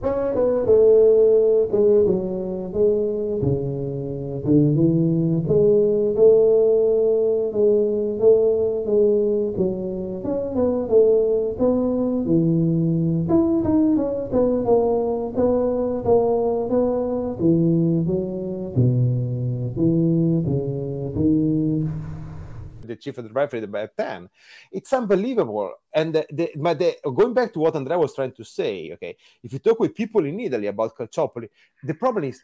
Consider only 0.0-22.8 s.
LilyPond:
\new Staff \with { instrumentName = "tuba" } { \time 4/4 \tempo 4 = 88 cis'8 b8 a4. gis8 fis4 | gis4 cis4. d8 e4 | gis4 a2 gis4 | a4 gis4 fis4 cis'8 b8 |
a4 b4 e4. e'8 | dis'8 cis'8 b8 ais4 b4 ais8~ | ais8 b4 e4 fis4 b,8~ | b,4 e4 cis4 dis4 | }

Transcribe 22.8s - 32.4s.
the chief of the referee back then. It's unbelievable. And the, the, but the, going back to what Andrea was trying to say, okay, if you talk with people in Italy about Calciopoli, the problem is